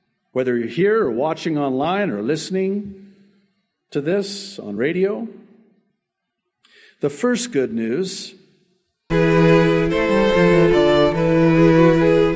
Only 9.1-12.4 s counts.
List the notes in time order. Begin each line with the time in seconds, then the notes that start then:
9.10 E3 E4 G#4 B4
9.89 A3 A4 C5
10.09 G3
10.34 F3 F4
10.51 E3
10.73 D3 D5
11.12 E3 E4 B4
11.54 G#4
11.76 F#4
11.99 G#4